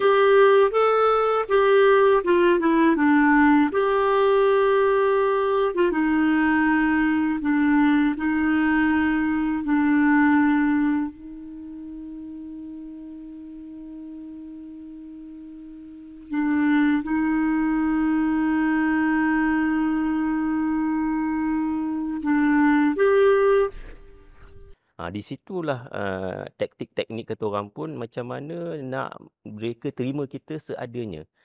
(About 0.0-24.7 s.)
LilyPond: \new Staff \with { instrumentName = "clarinet" } { \time 4/4 \tempo 4 = 81 g'4 a'4 g'4 f'8 e'8 | d'4 g'2~ g'8. f'16 | dis'2 d'4 dis'4~ | dis'4 d'2 dis'4~ |
dis'1~ | dis'2 d'4 dis'4~ | dis'1~ | dis'2 d'4 g'4 | }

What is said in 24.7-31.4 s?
Ha, di situlah uh, teknik-teknik kata orang pun macam mana nak mereka terima kita seadanya.